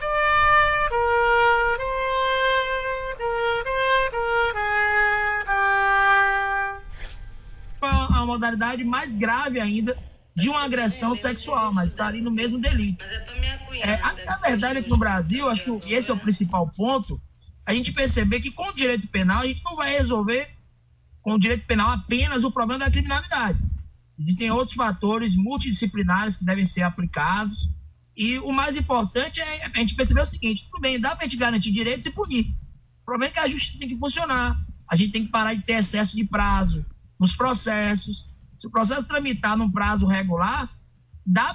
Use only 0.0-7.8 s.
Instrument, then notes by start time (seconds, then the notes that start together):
oboe
0.00 D5
0.90 A#4
1.78 C5
3.19 A#4
3.64 C5
4.12 A#4
4.54 G#4
5.46 G4